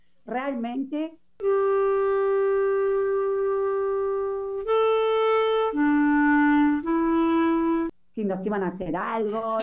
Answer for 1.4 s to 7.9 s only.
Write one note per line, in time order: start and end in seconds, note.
1.40 4.65 G4
4.65 5.73 A4
5.73 6.82 D4
6.82 7.90 E4